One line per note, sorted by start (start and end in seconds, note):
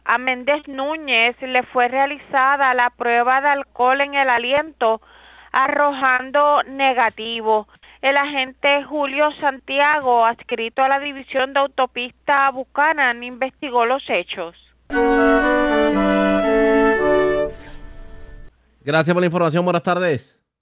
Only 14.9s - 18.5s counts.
14.90 15.41 A#3
14.90 15.41 C#4
14.90 15.91 F#4
14.90 15.16 F#5
15.16 15.40 E5
15.40 15.67 B3
15.40 16.42 D4
15.40 15.91 D5
15.68 15.91 A3
15.91 16.43 G3
15.91 16.42 B4
15.91 16.96 E5
16.42 16.96 A3
16.42 16.93 C#4
16.42 17.45 A4
16.95 17.48 D3
16.95 17.47 F#4
16.95 17.49 D5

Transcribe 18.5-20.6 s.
Gracias por la información. Buenas tardes.